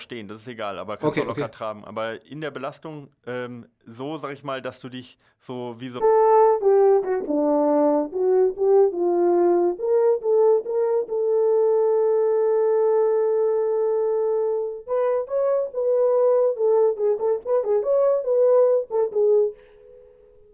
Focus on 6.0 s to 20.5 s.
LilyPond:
\new Staff \with { instrumentName = "horn" } { \time 4/4 \tempo 4 = 142 a'4. g'4 fis'8 d'4~ | d'4 fis'4 g'4 f'4~ | f'4 ais'4 a'4 ais'4 | a'1~ |
a'1~ | a'4 b'4 cis''4 b'4~ | b'4 a'4 gis'8 a'8 b'8 gis'8 | cis''4 b'4. a'8 gis'4 | }